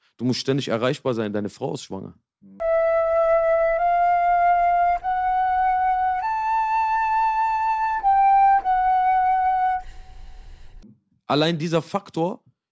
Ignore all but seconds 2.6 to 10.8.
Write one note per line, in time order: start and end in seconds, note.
2.60 3.78 E5
3.78 4.98 F5
5.01 6.21 F#5
6.21 8.01 A5
8.02 8.62 G5
8.62 9.82 F#5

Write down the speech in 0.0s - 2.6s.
Du musst ständig erreichbar sein. Deine Frau ist schwanger.